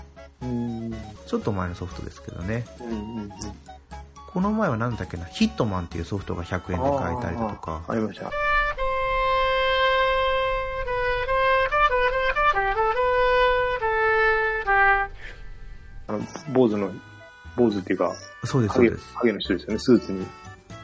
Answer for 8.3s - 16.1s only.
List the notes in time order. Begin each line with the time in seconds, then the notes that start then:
8.30 D5
8.77 C5
10.85 B4
11.26 C5
11.70 D5
11.90 B4
12.11 C5
12.35 D5
12.54 G4
12.75 A4
12.94 B4
13.80 A4
14.65 G4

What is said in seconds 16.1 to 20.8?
あの、坊主の、坊主っていうか、そうです、そう影です。影の人ですよね、スーツに。